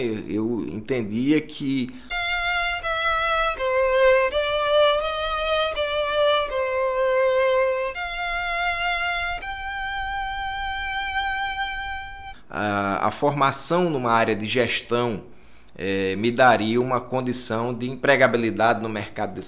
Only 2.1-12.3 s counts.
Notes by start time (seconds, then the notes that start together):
2.10 F5
2.83 E5
3.57 C5
4.31 D5
5.00 D#5
5.75 D5
6.49 C5
7.94 F5
9.41 G5